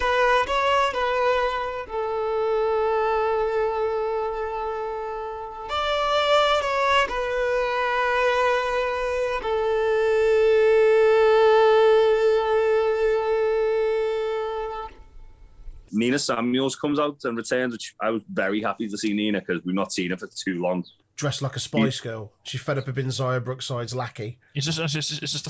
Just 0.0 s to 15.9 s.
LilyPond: \new Staff \with { instrumentName = "violin" } { \time 4/4 \tempo 4 = 129 b'4 cis''4 b'2 | a'1~ | a'1~ | a'16 d''2 cis''4 b'8.~ |
b'1~ | b'16 a'2.~ a'8.~ | a'1~ | a'1 | }